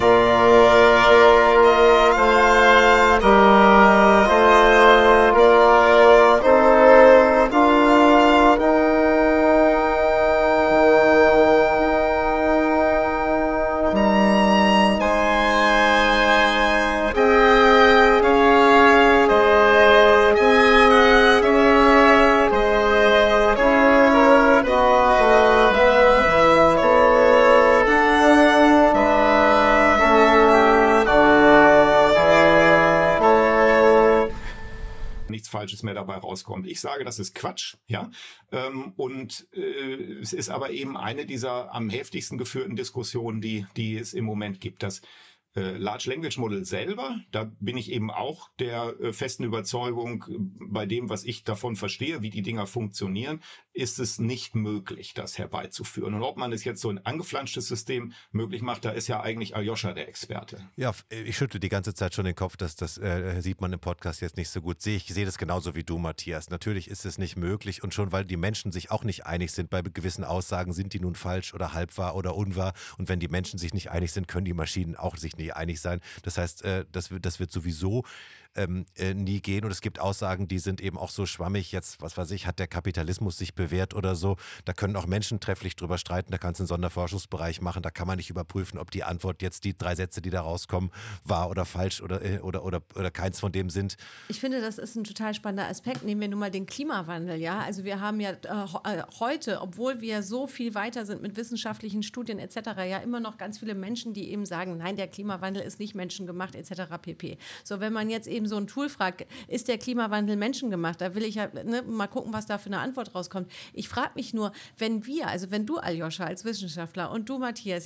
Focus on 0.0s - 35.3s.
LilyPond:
<<
  \new Staff \with { instrumentName = "violin" } { \time 4/4 \tempo 4 = 56 d''4. dis''8 f''4 dis''4~ | dis''4 d''4 c''4 f''4 | g''1~ | g''4 ais''4 gis''2 |
g''4 f''4 dis''4 gis''8 fis''8 | e''4 dis''4 cis''4 dis''4 | e''4 cis''4 fis''4 e''4~ | e''4 d''2 cis''4 | }
  \new Staff \with { instrumentName = "oboe" } { \time 4/4 ais'2 c''4 ais'4 | c''4 ais'4 a'4 ais'4~ | ais'1~ | ais'2 c''2 |
dis''4 cis''4 c''4 dis''4 | cis''4 c''4 gis'8 ais'8 b'4~ | b'4 a'2 b'4 | a'8 g'8 fis'4 gis'4 a'4 | }
  \new Staff \with { instrumentName = "trombone" } { \time 4/4 f'2. g'4 | f'2 dis'4 f'4 | dis'1~ | dis'1 |
gis'1~ | gis'2 e'4 fis'4 | b8 e'4. d'2 | cis'4 d'4 e'2 | }
  \new Staff \with { instrumentName = "bassoon" } { \time 4/4 ais,4 ais4 a4 g4 | a4 ais4 c'4 d'4 | dis'2 dis4 dis'4~ | dis'4 g4 gis2 |
c'4 cis'4 gis4 c'4 | cis'4 gis4 cis'4 b8 a8 | gis8 e8 b4 d'4 gis4 | a4 d4 e4 a4 | }
>>